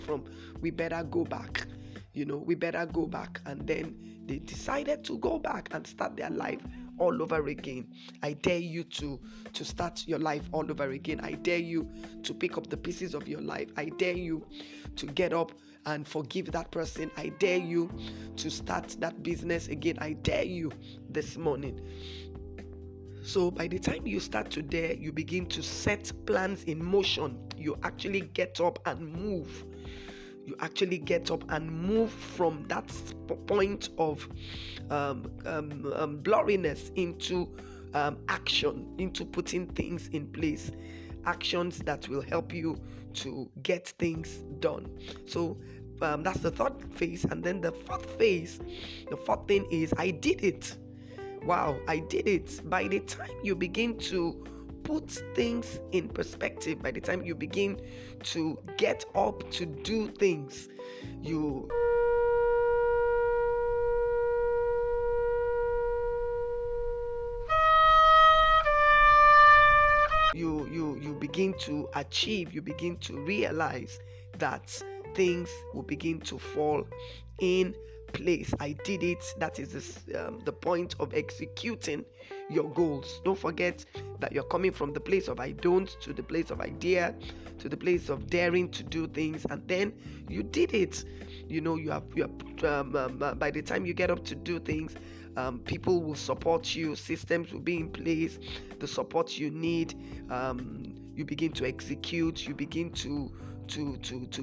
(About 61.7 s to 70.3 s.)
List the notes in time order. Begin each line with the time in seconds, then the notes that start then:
61.70 A#4
67.48 D#5
68.64 D5
70.09 D#5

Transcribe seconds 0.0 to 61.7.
from, we better go back. You know, we better go back. And then they decided to go back and start their life all over again. I dare you to to start your life all over again. I dare you to pick up the pieces of your life. I dare you to get up and forgive that person. I dare you to start that business again. I dare you this morning. So by the time you start to dare, you begin to set plans in motion. You actually get up and move. You actually get up and move from that point of um, um, um, blurriness into um, action, into putting things in place actions that will help you to get things done. So um, that's the third phase. And then the fourth phase, the fourth thing is I did it. Wow, I did it. By the time you begin to put things in perspective, by the time you begin to get up to do things, you